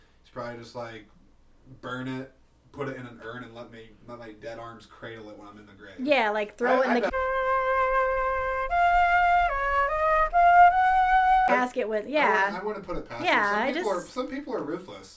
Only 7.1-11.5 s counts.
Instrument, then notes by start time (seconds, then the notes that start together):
flute
7.11 C5
8.69 F5
9.48 C#5
9.88 D#5
10.32 F5
10.69 F#5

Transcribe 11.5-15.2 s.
casket with yeah. I wouldn't put it past. Yeah. Some I people just- are some people are ruthless.